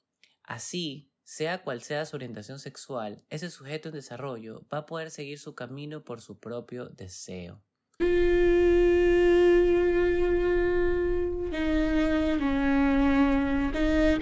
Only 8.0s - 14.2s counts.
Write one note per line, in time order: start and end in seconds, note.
8.00 11.51 F4
11.51 12.39 D#4
12.39 13.72 C#4
13.74 14.18 D#4